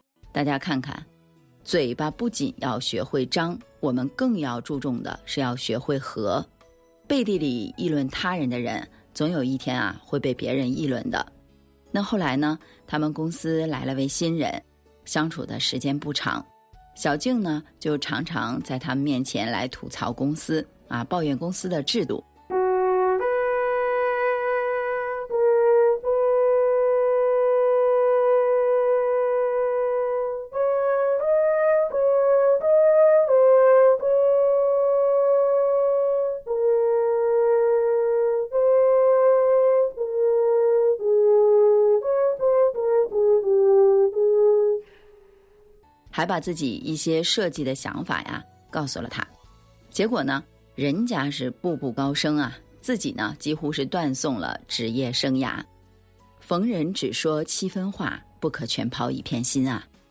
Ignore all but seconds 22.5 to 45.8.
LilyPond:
\new Staff \with { instrumentName = "horn" } { \time 4/4 \tempo 4 = 86 fis'4 b'2. | ais'4 b'2.~ | b'2.~ b'8 cis''8~ | cis''8 dis''4 cis''4 dis''4 c''8~ |
c''8 cis''2.~ cis''8 | ais'2. c''4~ | c''4 ais'4. gis'4. | cis''8 c''8 ais'8 gis'8 g'4 gis'4 | }